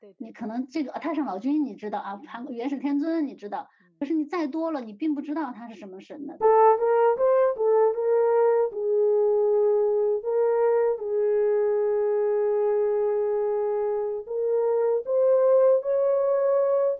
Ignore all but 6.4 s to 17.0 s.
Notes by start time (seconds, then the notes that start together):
6.40 A4
6.78 A#4
7.17 C5
7.56 A4
7.94 A#4
8.72 G#4
10.23 A#4
10.98 G#4
14.26 A#4
15.05 C5
15.82 C#5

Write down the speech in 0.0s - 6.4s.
对，你可能这个太上老君你知道啊，盘元始天尊你知道，可是你再多了，你并不知道他是什么神的。